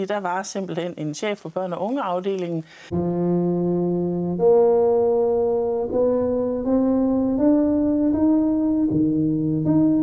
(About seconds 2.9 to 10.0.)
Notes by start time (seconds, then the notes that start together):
2.91 F3
4.38 A#3
5.91 B3
6.64 C4
7.38 D4
8.13 D#4
8.90 D#3
9.65 D#4